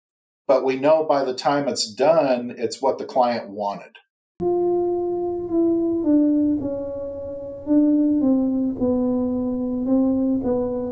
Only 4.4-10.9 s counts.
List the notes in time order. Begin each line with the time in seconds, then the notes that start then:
4.40 F4
5.49 E4
6.03 D4
6.60 C#4
7.66 D4
8.21 C4
8.79 B3
9.85 C4
10.43 B3